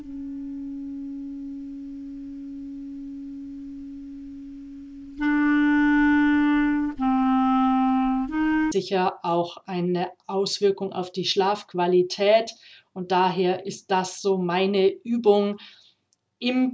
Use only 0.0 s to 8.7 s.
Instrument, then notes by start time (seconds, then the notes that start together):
clarinet
0.00 C#4
5.18 D4
6.98 C4
8.28 D#4